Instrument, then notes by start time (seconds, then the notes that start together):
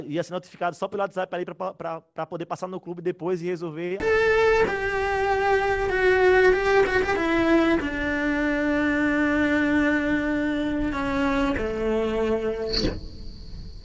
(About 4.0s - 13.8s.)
cello
4.00 A4
4.67 G4
5.89 F#4
6.52 G4
6.86 F#4
7.02 G4
7.16 E4
7.80 D4
10.92 C#4
11.57 A3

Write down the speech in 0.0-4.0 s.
Ia ser notificado só pelo WhatsApp ali para poder passar no clube depois e resolver